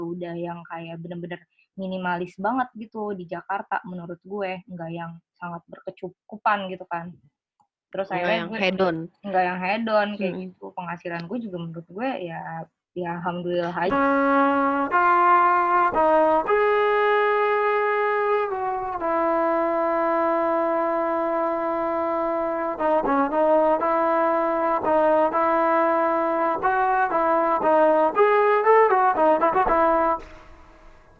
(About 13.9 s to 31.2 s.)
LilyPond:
\new Staff \with { instrumentName = "trombone" } { \time 4/4 \tempo 4 = 118 cis'2 f'2 | dis'4 gis'2.~ | gis'4 fis'4 e'2~ | e'1~ |
e'4. dis'8 cis'8 dis'4 e'8~ | e'4. dis'4 e'4.~ | e'4 fis'4 e'4 dis'4 | gis'4 a'8 fis'8 dis'8 e'16 fis'16 e'4 | }